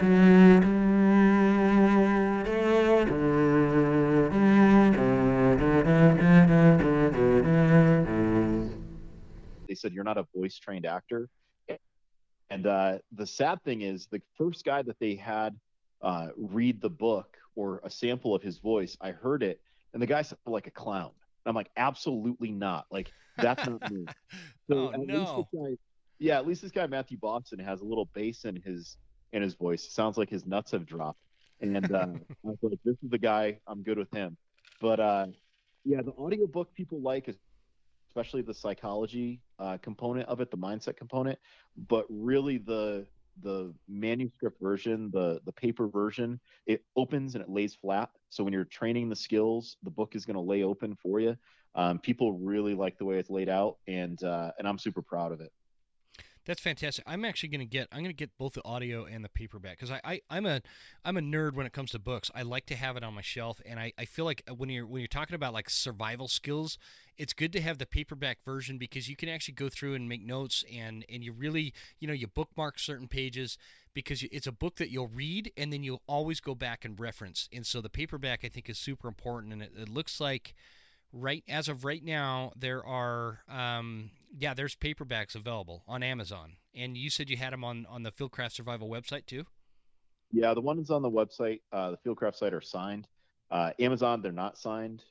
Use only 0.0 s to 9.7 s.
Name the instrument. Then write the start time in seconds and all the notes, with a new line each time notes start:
cello
0.00 F#3
0.63 G3
2.45 A3
3.09 D3
4.31 G3
4.96 C3
5.58 D3
5.85 E3
6.20 F3
6.48 E3
6.82 D3
7.12 B2
7.43 E3
8.04 A2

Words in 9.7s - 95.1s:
They said you're not a voice trained actor. And uh, the sad thing is, the first guy that they had uh, read the book or a sample of his voice, I heard it, and the guy sounded like a clown. I'm like, absolutely not. Like that's not me. So Oh, at least no. this guy, yeah, at least this guy Matthew Boston has a little bass in his in his voice. It sounds like his nuts have dropped. And uh, I was like, this is the guy. I'm good with him. But uh, yeah, the audiobook people like, especially the psychology uh, component of it, the mindset component. But really, the the manuscript version, the the paper version, it opens and it lays flat. So when you're training the skills, the book is going to lay open for you. Um, people really like the way it's laid out, and uh, and I'm super proud of it. That's fantastic. I'm actually going to get. I'm going to get both the audio and the paperback because I, I I'm a I'm a nerd when it comes to books. I like to have it on my shelf, and I, I feel like uh, when you're when you're talking about like survival skills, it's good to have the paperback version because you can actually go through and make notes and and you really you know you bookmark certain pages because it's a book that you'll read and then you'll always go back and reference. And so the paperback I think is super important, and it, it looks like right as of right now there are um yeah there's paperbacks available on amazon and you said you had them on on the fieldcraft survival website too Yeah, the ones on the website, uh, the Fieldcraft site, are signed. Uh, Amazon, they're not signed.